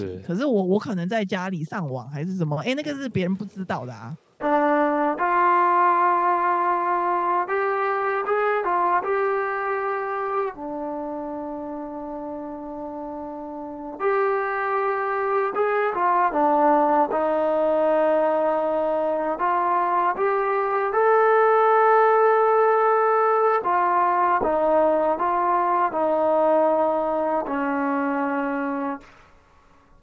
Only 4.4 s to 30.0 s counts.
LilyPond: \new Staff \with { instrumentName = "trombone" } { \time 4/4 \tempo 4 = 78 d'4 f'2. | g'4 gis'8 f'8 g'2 | d'1~ | d'8 g'2 gis'8 f'8 d'8~ |
d'8 dis'2. f'8~ | f'8 g'4 a'2~ a'8~ | a'4 f'4 dis'4 f'4 | dis'2 cis'2 | }